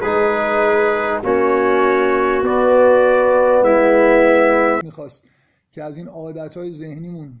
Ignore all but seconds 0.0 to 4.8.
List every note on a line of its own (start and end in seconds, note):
0.00 1.22 G#3
0.00 1.23 D#4
0.00 1.21 G#4
0.00 1.20 B4
1.22 2.42 A#3
1.22 2.43 C#4
1.22 3.62 F#4
1.22 2.44 C#5
2.42 3.61 B3
2.42 4.81 B3
2.42 3.64 D5
3.61 4.81 G#3
3.61 4.81 E4
3.61 4.81 E5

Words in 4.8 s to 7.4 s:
می‌خواست که از این عادتهای ذهنیمون